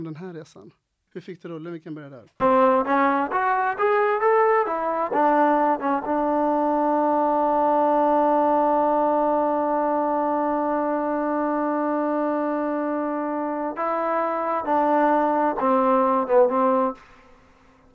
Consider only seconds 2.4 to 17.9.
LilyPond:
\new Staff \with { instrumentName = "trombone" } { \time 4/4 \tempo 4 = 132 c'4 cis'4 fis'4 gis'4 | a'4 e'4 d'4. cis'8 | d'1~ | d'1~ |
d'1~ | d'1~ | d'4 e'2 d'4~ | d'4 c'4. b8 c'4 | }